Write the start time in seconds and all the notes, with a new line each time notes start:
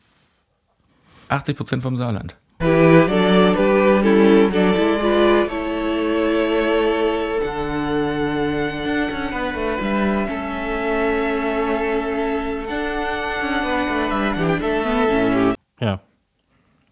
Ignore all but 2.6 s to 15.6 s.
2.60 E3 E4 G4 B4
3.06 F#3 D4 A4 D5
3.54 G3 G4 B4
4.02 C#4 E4 A4
4.49 F#3 D4 A4 D5
4.74 G#3 E4
5.01 F4 B4
5.46 A3 E4 A4 C#5
7.39 D3 D4 F#5
8.85 D4
9.11 C#4
9.31 B3 B4
9.54 A3
9.80 G3 E5
10.25 A3 C#4 A4
12.66 D4 F#5
13.40 C#4
13.63 B3 B4
13.88 A3
14.10 G3 E5
14.32 E3 G4 F#5
14.48 G5
14.60 A3 A4 E5
14.84 B3
15.08 A2 C#4
15.33 G4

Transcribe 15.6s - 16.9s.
Ja.